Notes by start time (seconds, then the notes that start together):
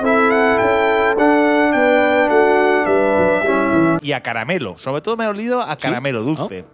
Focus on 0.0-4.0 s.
0.00 C4 E4 A4 E5
0.30 F#5
0.57 C#4 G5
1.17 D4 F#5
1.72 B3 B4 G5
2.28 A3 F#4 F#5
2.85 G3 B4 E5
3.18 F#3
3.41 G3 C#4 E4
3.72 E3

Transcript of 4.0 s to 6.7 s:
y a caramelo. Sobre todo me ha olido a caramelo dulce.